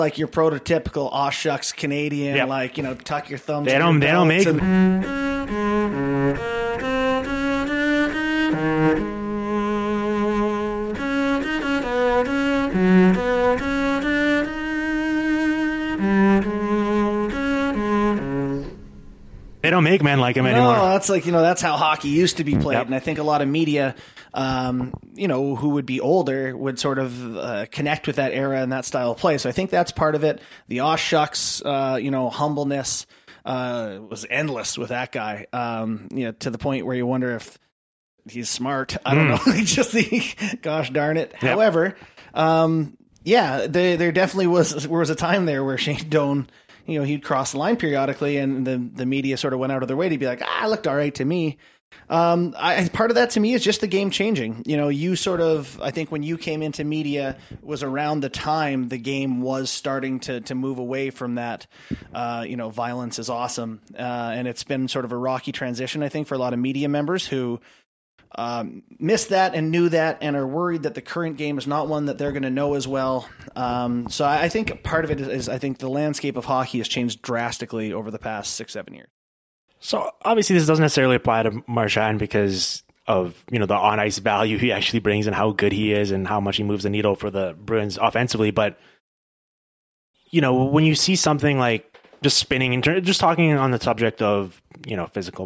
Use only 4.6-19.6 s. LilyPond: \new Staff \with { instrumentName = "cello" } { \time 4/4 \tempo 4 = 137 fis4 cis'4 gis4 cis4 | ais4 c'4 cis'4 d'4 | dis'4 dis4 gis2~ | gis2~ gis8 cis'4 dis'8 |
cis'8 b4 cis'4 fis4 b8~ | b8 cis'4 d'4 dis'4.~ | dis'2 g4 gis4~ | gis4 cis'4 gis4 cis4 | }